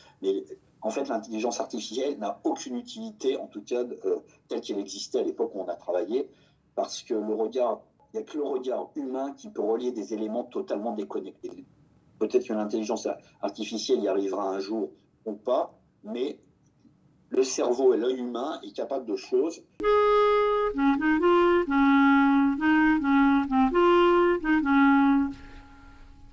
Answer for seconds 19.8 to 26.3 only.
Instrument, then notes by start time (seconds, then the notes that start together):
clarinet
19.80 G#4
20.73 C#4
20.97 D#4
21.19 F4
21.67 C#4
22.57 D#4
22.99 C#4
23.47 C4
23.71 F4
24.40 D#4
24.61 C#4